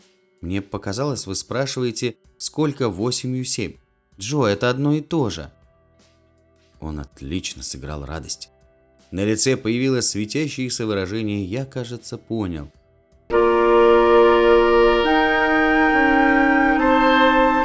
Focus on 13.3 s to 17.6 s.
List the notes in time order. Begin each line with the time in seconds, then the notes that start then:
13.30 A#3 F4 A#4 D5
15.03 D#4 G5
15.93 C#4
16.76 C4 C5 A5